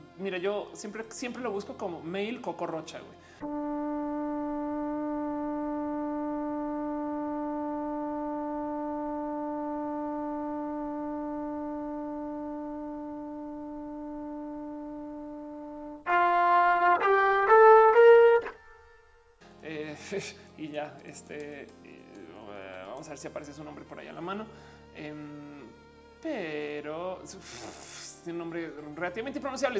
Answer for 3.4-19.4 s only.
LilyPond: \new Staff \with { instrumentName = "trombone" } { \time 4/4 \tempo 4 = 128 d'1~ | d'1~ | d'1~ | d'1~ |
d'1~ | d'1~ | d'2. f'4~ | f'4 g'4 a'4 ais'4 | }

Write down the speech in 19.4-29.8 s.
Eh, y ya, este, eh, vamos a ver si aparece su nombre por ahí a la mano. Em, pero tiene un nombre relativamente pronunciable.